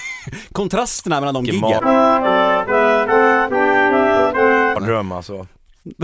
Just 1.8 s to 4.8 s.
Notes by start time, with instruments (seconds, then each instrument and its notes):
1.80 saxophone C4, tuba C4, trumpet E4, clarinet E5
2.21 tuba F#3, trumpet A4, clarinet D5
2.66 tuba G#3, saxophone B3, trumpet B4, clarinet E5
3.06 tuba A3, saxophone C4, trumpet A4, clarinet F#5
3.48 tuba B3, saxophone D4, trumpet G4, clarinet G5
3.88 tuba C4, clarinet E5
4.15 tuba B3
4.32 tuba A3, saxophone C4, trumpet C5, clarinet F#5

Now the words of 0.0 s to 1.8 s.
Kontrasterna mellan de Vilken giggen.